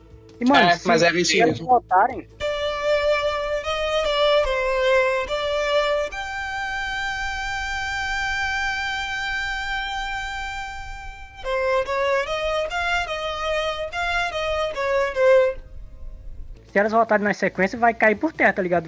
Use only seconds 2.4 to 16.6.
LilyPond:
\new Staff \with { instrumentName = "violin" } { \time 4/4 \tempo 4 = 146 d''2. dis''4 | d''4 c''2 d''4~ | d''4 g''2.~ | g''1~ |
g''1~ | g''2 c''4 cis''4 | dis''4 f''4 dis''2 | f''4 dis''4 cis''4 c''4 | }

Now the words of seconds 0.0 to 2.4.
E, mano, é, se, mas era se elas voltarem,